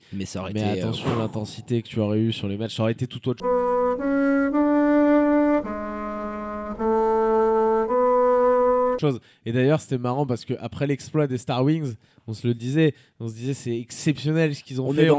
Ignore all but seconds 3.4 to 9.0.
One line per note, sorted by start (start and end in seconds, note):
3.40 3.96 B3
3.97 4.51 C#4
4.51 5.62 D4
5.63 6.74 G#3
6.78 7.86 A3
7.86 8.98 B3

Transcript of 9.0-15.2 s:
chose. Et d'ailleurs, c'était marrant parce que après l'exploit des Star Wings, on se le disait, on se disait c'est exceptionnel ce qu'ils ont on fait, on